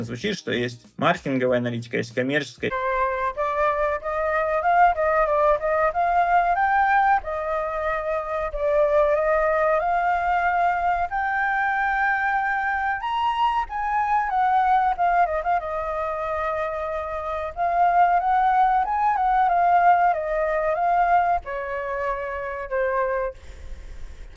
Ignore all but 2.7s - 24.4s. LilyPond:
\new Staff \with { instrumentName = "flute" } { \time 4/4 \tempo 4 = 93 c''4 d''4 dis''4 f''8 dis''8 | d''8 dis''8 f''4 g''4 dis''4~ | dis''4 d''4 dis''4 f''4~ | f''4 g''2. |
ais''4 gis''4 fis''4 f''8 dis''16 f''16 | dis''2. f''4 | fis''4 gis''8 fis''8 f''4 dis''4 | f''4 cis''2 c''4 | }